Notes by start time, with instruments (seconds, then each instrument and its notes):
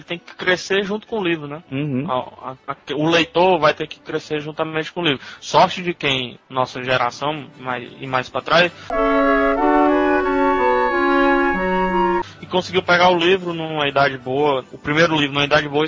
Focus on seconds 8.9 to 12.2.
8.90 bassoon C#4, clarinet A4, oboe C#5, flute E5
9.23 clarinet G#4
9.55 bassoon D4, clarinet F#4, oboe A4, flute F#5
9.88 oboe B4, flute G#5
10.21 bassoon C#4, oboe C#5, flute A5
10.57 bassoon B3
10.88 bassoon C#4, clarinet F4, flute G#5
11.53 bassoon F#3, clarinet F#4, flute A#5
11.88 clarinet F4